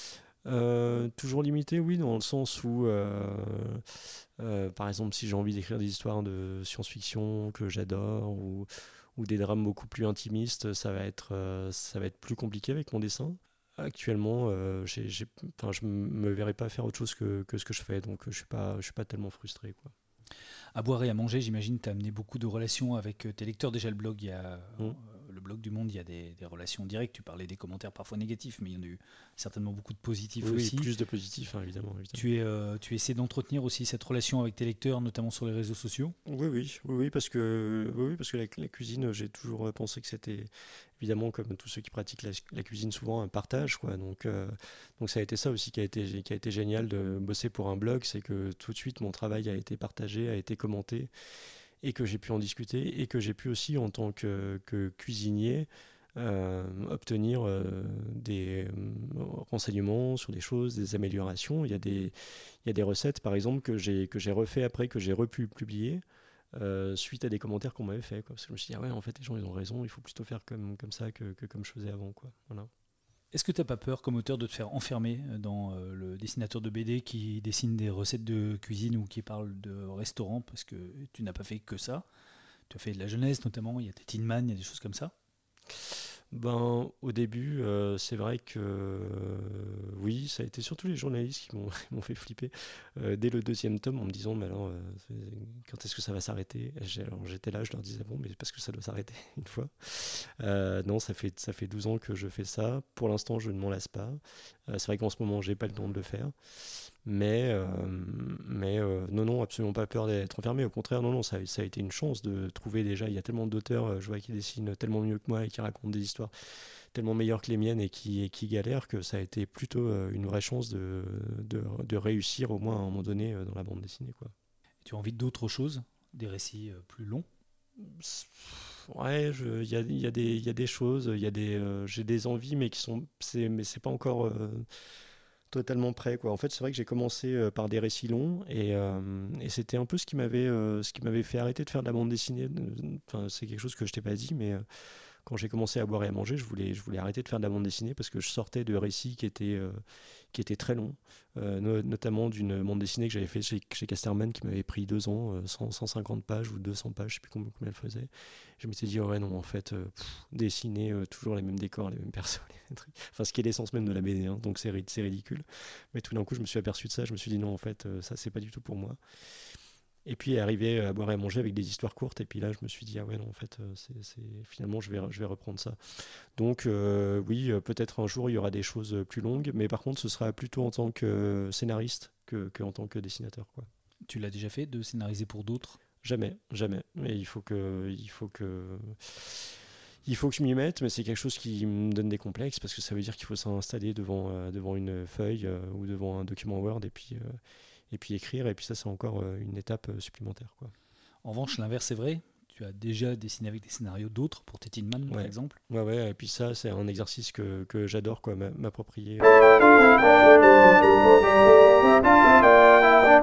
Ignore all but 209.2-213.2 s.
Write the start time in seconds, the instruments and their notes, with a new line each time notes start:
209.20 tuba A3, trombone E4, horn C#5, trumpet A5
209.41 trumpet G5
209.59 tuba D4, trombone F4, horn A4, trumpet F5
209.77 tuba C4, trombone E4
209.97 tuba A#3, trombone D4, trumpet G5
210.04 horn D5
210.23 tuba A3
210.41 tuba G3, horn C5, trumpet A5
210.62 tuba F#3
210.79 tuba G3, horn A#4, trumpet A#5
211.01 tuba A3, horn C5
211.21 tuba G3, trombone G4, horn D5
211.45 tuba A3
211.64 tuba A#3
211.82 tuba C4, horn E5
212.02 tuba D4, trombone F4, horn F5, trumpet A5
212.24 tuba C4, horn E5
212.41 tuba A#3, horn D5, trumpet G5
212.82 trombone E4, horn E5
213.02 trombone D4, horn D5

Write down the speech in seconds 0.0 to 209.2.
Euh, toujours limité, oui, dans le sens où, par exemple, si j'ai envie d'écrire des histoires de science-fiction que j'adore ou, des drames beaucoup plus intimistes, ça va être, ça va être plus compliqué avec mon dessin. Actuellement, je ne me verrais pas faire autre chose que, que, ce que je fais, donc je ne suis, pas, je suis pas tellement frustré. Quoi. À boire et à manger, j'imagine, tu as amené beaucoup de relations avec euh, tes lecteurs. Déjà, le blog, il y a, mm. Le blog du Monde, il y a des, relations directes. Tu parlais des commentaires parfois négatifs, mais il y en a eu certainement beaucoup de positifs oui, aussi. plus de positifs, hein, évidemment, Tu, es, euh, tu essaies d'entretenir aussi cette relation avec tes lecteurs, notamment sur les réseaux sociaux? Oui, oui, oui, parce que, oui, parce que la, cuisine, j'ai toujours pensé que c'était évidemment, comme tous ceux qui pratiquent la, cuisine, souvent un partage. Quoi. Donc, euh, donc ça a été ça aussi qui a été, qui a été génial de bosser pour un blog, c'est que tout de suite mon travail a été partagé, a été commenté et que j'ai pu en discuter et que j'ai pu aussi en tant que, cuisinier euh, obtenir euh, des euh, renseignements sur des choses, des améliorations. Il y a des, il y a des recettes par exemple que j'ai que j'ai refait après que j'ai repu publier. suite à des commentaires qu'on m'avait fait parce que je me suis dit ah ouais en fait les gens ils ont raison il faut plutôt faire comme, comme ça que, que comme je faisais avant quoi voilà est-ce que tu n'as pas peur comme auteur de te faire enfermer dans euh, le dessinateur de BD qui dessine des recettes de cuisine ou qui parle de restaurant parce que tu n'as pas fait que ça? Tu as fait de la jeunesse notamment, il y a des Tin Man, il y a des choses comme ça ben, au début, euh, c'est vrai que euh, oui, ça a été surtout les journalistes qui m'ont fait flipper euh, dès le deuxième tome en me disant mais alors quand est-ce que ça va s'arrêter? Alors j'étais là, je leur disais bon mais parce que ça doit s'arrêter une fois. non, ça fait ça fait 12 ans que je fais ça. Pour l'instant, je ne m'en lasse pas. c'est vrai qu'en ce moment, j'ai pas le temps de le faire. Mais, mais non, non, absolument pas peur d'être enfermé. Au contraire, non, non, ça, a été une chance de trouver déjà. Il y a tellement d'auteurs, je vois, qui dessinent tellement mieux que moi et qui racontent des histoires tellement meilleures que les miennes et qui, et qui galèrent que ça a été plutôt une vraie chance de, de, de, réussir au moins à un moment donné dans la bande dessinée. Quoi. tu as envie d'autres choses Des récits plus longs? Ouais, il y a, y, a y a, des choses, y a des, j'ai des envies, mais qui sont, mais c'est pas encore totalement prêt quoi. En fait, c'est vrai que j'ai commencé euh, par des récits longs et, euh, et c'était un peu ce qui m'avait euh, ce qui m'avait fait arrêter de faire de la bande dessinée. Enfin, c'est quelque chose que je t'ai pas dit, mais quand j'ai commencé à boire et à manger, je voulais, je voulais arrêter de faire de la bande dessinée parce que je sortais de récits qui étaient, euh, qui étaient très longs, euh, notamment d'une bande dessinée que j'avais fait chez, chez, Casterman qui m'avait pris deux ans, 150 euh, pages ou 200 pages, je sais plus combien, elle faisait. Je m'étais dit, ouais, non, en fait, dessiner toujours les mêmes décors, les mêmes personnes, les. Enfin, ce qui est l'essence même de la BD, hein, donc c'est ridicule. Mais tout d'un coup, je me suis aperçu de ça, je me suis dit, non, en fait, ça, c'est pas du tout pour moi. Et puis arriver à boire et à manger avec des histoires courtes. Et puis là, je me suis dit, ah ouais, non, en fait, euh, c'est, finalement, je vais, je vais reprendre ça. Donc, euh, oui, euh, peut-être un jour, il y aura des choses plus longues. Mais par contre, ce sera plutôt en tant que scénariste que, que en tant que dessinateur. Quoi. Tu l'as déjà fait de scénariser pour d'autres? Jamais, jamais. Mais il faut que. Il faut que il faut que je m'y mette, mais c'est quelque chose qui me donne des complexes parce que ça veut dire qu'il faut s'installer devant, devant une feuille ou devant un document Word et puis, et puis écrire, et puis ça c'est encore euh, une étape euh, supplémentaire. Quoi. En revanche, l'inverse est vrai. Tu as déjà dessiné avec des scénarios d'autres pour Tin Man, par exemple. Ouais, ouais, et puis ça, c'est un exercice que, que j'adore, quoi, m'approprier.